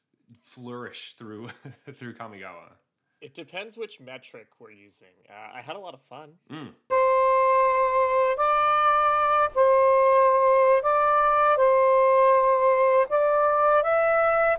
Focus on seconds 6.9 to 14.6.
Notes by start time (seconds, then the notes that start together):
6.90 C5
8.36 D5
9.55 C5
10.82 D5
11.56 C5
13.09 D5
13.82 E5